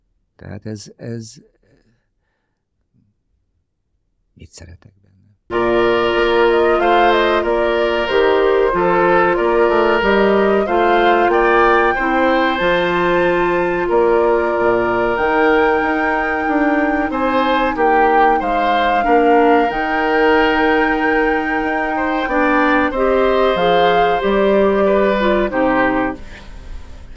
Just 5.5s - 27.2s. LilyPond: <<
  \new Staff \with { instrumentName = "flute" } { \time 4/4 \tempo 4 = 93 d''4. dis''8 f''8 dis''8 d''4 | c''2 d''4 dis''4 | f''4 g''2 a''4~ | a''4 d''2 g''4~ |
g''2 gis''4 g''4 | f''2 g''2~ | g''2. dis''4 | f''4 d''2 c''4 | }
  \new Staff \with { instrumentName = "oboe" } { \time 4/4 ais'2 c''4 ais'4~ | ais'4 a'4 ais'2 | c''4 d''4 c''2~ | c''4 ais'2.~ |
ais'2 c''4 g'4 | c''4 ais'2.~ | ais'4. c''8 d''4 c''4~ | c''2 b'4 g'4 | }
  \new Staff \with { instrumentName = "clarinet" } { \time 4/4 f'1 | g'4 f'2 g'4 | f'2 e'4 f'4~ | f'2. dis'4~ |
dis'1~ | dis'4 d'4 dis'2~ | dis'2 d'4 g'4 | gis'4 g'4. f'8 dis'4 | }
  \new Staff \with { instrumentName = "bassoon" } { \time 4/4 ais,4 ais4 a4 ais4 | dis4 f4 ais8 a8 g4 | a4 ais4 c'4 f4~ | f4 ais4 ais,4 dis4 |
dis'4 d'4 c'4 ais4 | gis4 ais4 dis2~ | dis4 dis'4 b4 c'4 | f4 g2 c4 | }
>>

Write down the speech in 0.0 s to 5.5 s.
Tehát ez, ez mit szeretek benne?